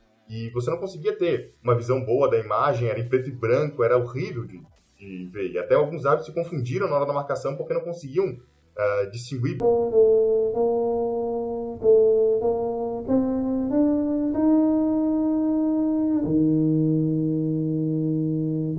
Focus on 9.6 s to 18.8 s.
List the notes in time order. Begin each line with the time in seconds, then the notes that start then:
9.60 A#3
9.91 A3
10.54 A#3
11.82 A3
12.41 A#3
13.07 C4
13.70 D4
14.34 D#4
16.24 D#3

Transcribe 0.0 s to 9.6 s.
e você não conseguia ter uma visão boa da imagem, era em preto e branco, era horrível de, de ver. E até alguns árbitros se confundiram na hora da marcação porque não conseguiam uh, distinguir